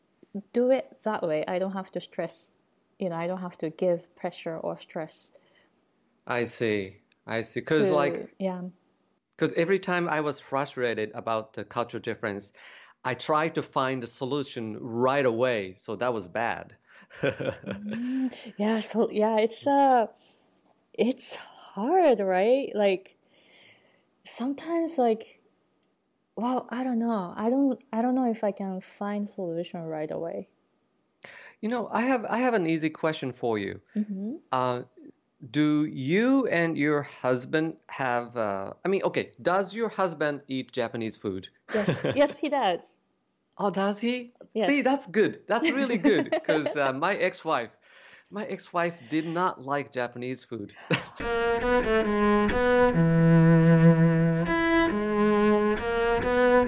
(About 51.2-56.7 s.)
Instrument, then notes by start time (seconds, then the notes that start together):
cello
51.20 A#3
51.61 B3
51.84 A3
52.04 G#3
52.51 B3
52.93 E3
54.46 E4
54.89 G#3
55.78 A#3
56.23 B3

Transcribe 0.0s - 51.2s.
do it that way, I don't have to stress. You know, I don't have to give pressure or stress. I see. I see. Because like, yeah, because every time I was frustrated about the cultural difference, I tried to find a solution right away. So that was bad. yeah. So yeah, it's uh, it's hard, right? Like sometimes, like, well, I don't know. I don't. I don't know if I can find solution right away. You know, I have I have an easy question for you. hmm Uh, do you and your husband have? Uh, I mean, okay, does your husband eat Japanese food? Yes. yes, he does. Oh, does he? Yes. See, that's good. That's really good because uh, my ex-wife, my ex-wife did not like Japanese food.